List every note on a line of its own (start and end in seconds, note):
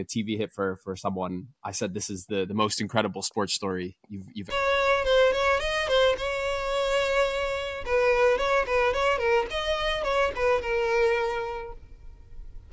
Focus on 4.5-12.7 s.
4.50 5.05 C#5
5.05 5.32 C5
5.32 5.60 C#5
5.60 5.87 D#5
5.88 6.15 C5
6.17 7.84 C#5
7.85 8.38 B4
8.38 8.65 C#5
8.66 8.93 B4
8.93 9.18 C#5
9.18 9.46 A#4
9.50 10.03 D#5
10.03 10.31 C#5
10.35 10.61 B4
10.61 11.72 A#4